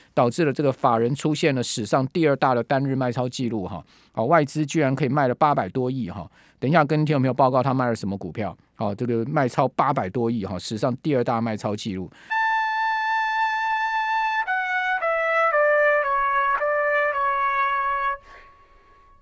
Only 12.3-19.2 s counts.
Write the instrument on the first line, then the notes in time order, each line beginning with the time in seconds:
trumpet
12.30 A5
14.46 F#5
15.01 E5
15.51 D5
16.03 C#5
16.60 D5
17.13 C#5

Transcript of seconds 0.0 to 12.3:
导致了这个法人出现了史上第二大的单日卖超记录哈，哦，外资居然可以卖了八百多亿哈，等一下跟听众朋友报告他卖了什么股票，好，哦，这个卖超八百多亿哈，哦，史上第二大卖超记录，